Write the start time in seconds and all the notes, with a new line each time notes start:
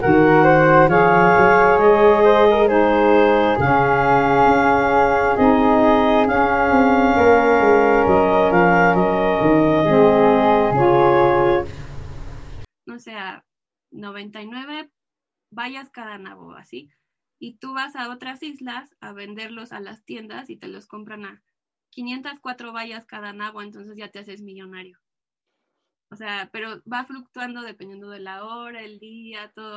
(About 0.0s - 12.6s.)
0.00 D#3 F#4 A#4 F#5
0.43 C5
0.87 F3 G#4 C#5 F5
1.37 F#3
1.77 G#3 D#5
2.24 C5
2.50 A#4
2.67 D#4 G#4 C5
3.58 C#3 C#4 F5
4.45 C#4
5.36 C4 D#4 D#5
6.26 C#4 F5
6.70 C4
7.15 A#3 A#4
7.60 G#3
8.06 F#3 D#5
8.51 F3 F5
8.94 F#3 D#5
9.40 D#3
9.84 G#3 C4 G#4
10.70 C#3 F4 C#5